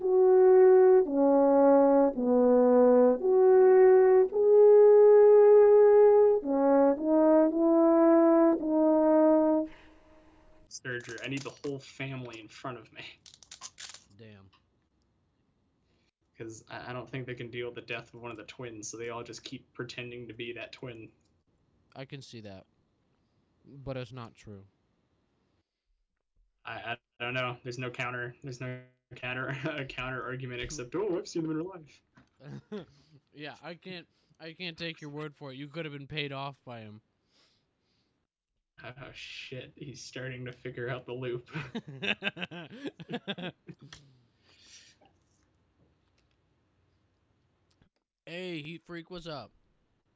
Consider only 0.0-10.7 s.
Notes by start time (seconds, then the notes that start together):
0.00 F#4
1.05 C#4
2.15 B3
3.20 F#4
4.31 G#4
6.42 C#4
6.97 D#4
7.50 E4
8.60 D#4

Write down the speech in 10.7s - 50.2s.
surgery. I need the whole family in front of me. Damn. because I I don't think they can deal with the death of one of the twins, so they all just keep pretending to be that twin. I can see that. But it's not true. I, I don't know. There's no counter. There's no counter counter argument except oh, I've seen them in real life. yeah, I can't I can't take your word for it. You could have been paid off by him. Oh shit, he's starting to figure out the loop. hey, Heat Freak, what's up?